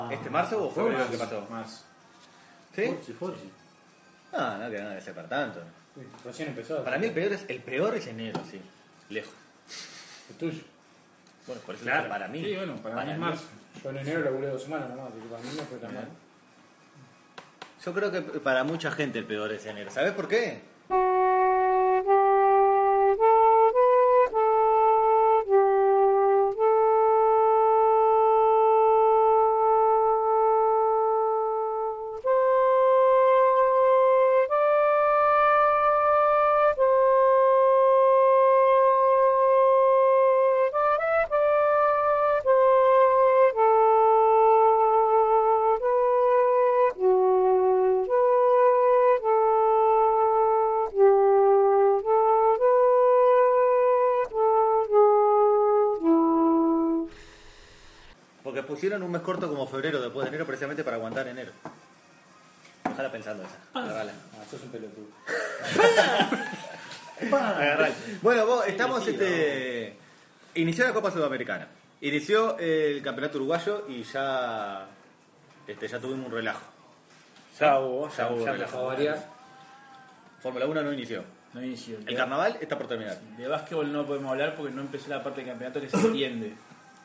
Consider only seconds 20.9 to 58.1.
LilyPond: \new Staff \with { instrumentName = "saxophone" } { \time 4/4 \tempo 4 = 53 fis'4 g'4 a'8 b'8 a'4 | g'4 a'2.~ | a'2 c''2 | d''2 c''2~ |
c''4. d''16 e''16 d''4 c''4 | a'2 b'4 fis'4 | b'4 a'4. g'4 a'8 | b'4. a'8 gis'4 e'4 | }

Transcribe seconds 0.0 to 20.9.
año? ¿Este marzo o febrero que pasó? Marzo. ¿Sí? Forchi, Forchi. Ah, no, que nada de ser para tanto. Recién empezó. Para mí el peor es, el peor es enero, sí. Lejos. El tuyo. Bueno, por eso Claro. es para mí. Sí, bueno, para, mí es marzo. Yo en enero laburé dos semanas nomás, así que para mí no fue tan mal. Yo creo que para mucha gente el peor es enero. ¿Sabes por qué?